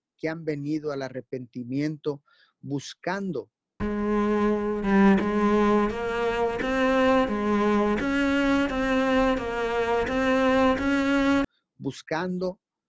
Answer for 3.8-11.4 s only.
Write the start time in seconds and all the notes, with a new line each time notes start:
3.80 G#3
4.83 G3
5.20 G#3
5.90 A#3
6.62 C4
7.28 G#3
8.00 C#4
8.69 C4
9.37 A#3
10.07 C4
10.78 C#4